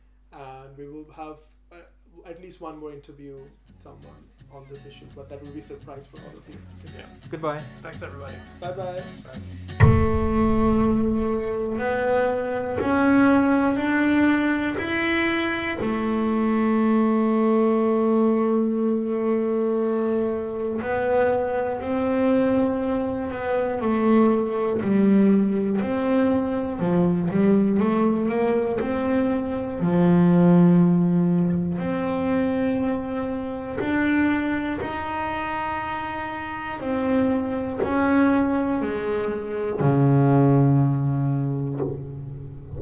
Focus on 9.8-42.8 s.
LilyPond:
\new Staff \with { instrumentName = "double bass" } { \time 4/4 \tempo 4 = 60 a2 b4 cis'4 | d'4 e'4 a2~ | a2. b4 | c'4. b8 a4 g4 |
c'4 f8 g8 a8 ais8 c'4 | f2 c'2 | d'4 dis'2 c'4 | cis'4 gis4 cis2 | }